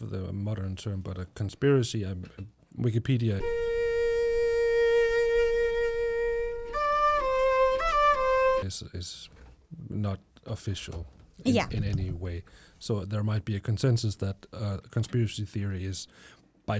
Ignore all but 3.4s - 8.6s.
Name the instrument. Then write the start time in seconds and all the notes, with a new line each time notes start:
viola
3.40 A#4
6.73 D5
7.21 C5
7.80 E5
7.91 D5
8.14 C5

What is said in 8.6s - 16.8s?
is is not official in, Yeah. in any way. So there might be a consensus that uh, conspiracy theory is, by